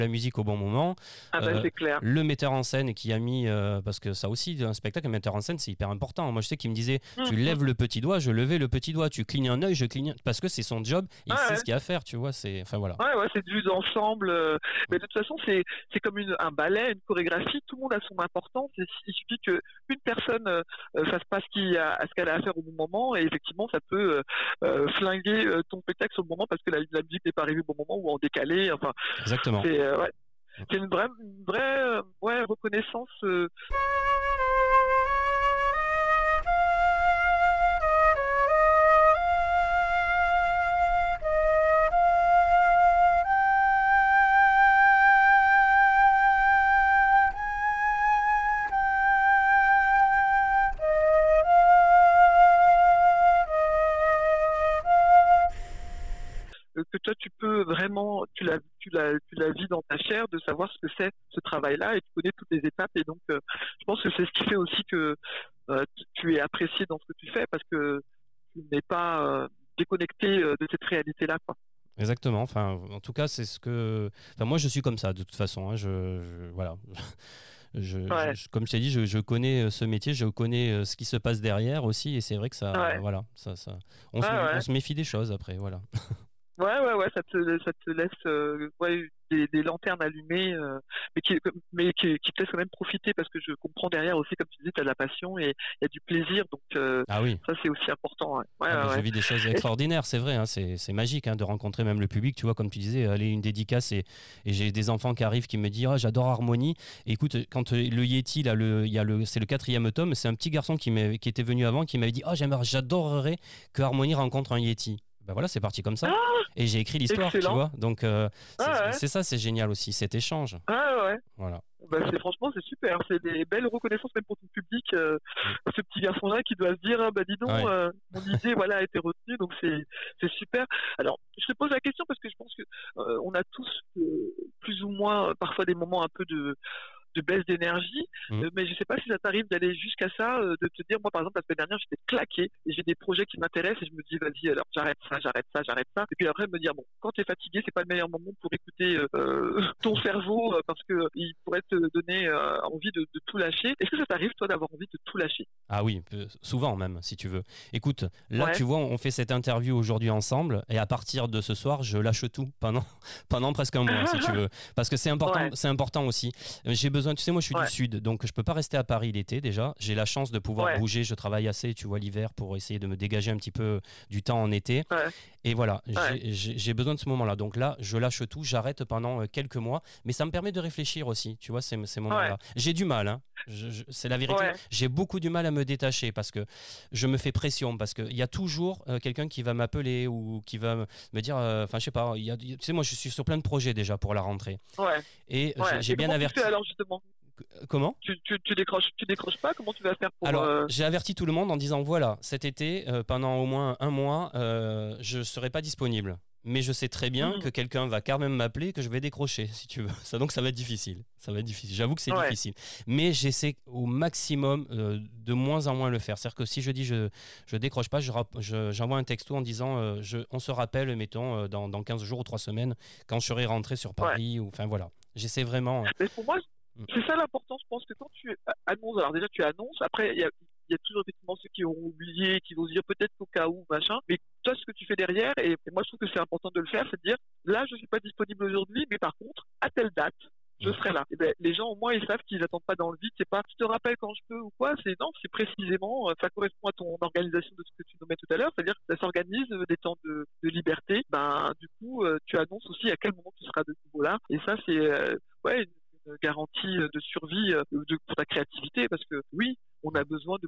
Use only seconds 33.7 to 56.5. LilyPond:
\new Staff \with { instrumentName = "flute" } { \time 4/4 \tempo 4 = 88 cis''4 c''4 cis''4 dis''4 | f''2 dis''8 cis''8 dis''4 | f''2. dis''4 | f''2 g''2~ |
g''1 | gis''2 g''2~ | g''4 dis''4 f''2~ | f''4 dis''2 f''4 | }